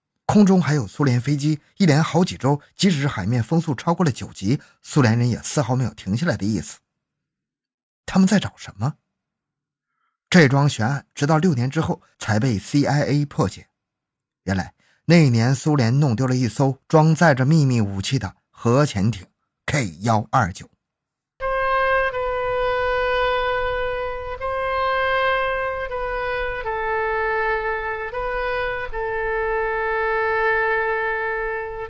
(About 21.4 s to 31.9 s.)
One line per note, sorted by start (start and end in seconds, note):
21.40 22.12 C5
22.12 24.37 B4
24.40 25.89 C5
25.89 26.64 B4
26.64 28.12 A4
28.12 28.87 B4
28.92 31.89 A4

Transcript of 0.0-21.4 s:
空中还有苏联飞机，一连好几周，即使是海面风速超过了九级，苏联人也丝毫没有停下来的意思。他们在找什么？这桩悬案直到六年之后才被 CIA 破解。原来那一年，苏联弄丢了一艘装载着秘密武器的核潜艇 K 幺二九。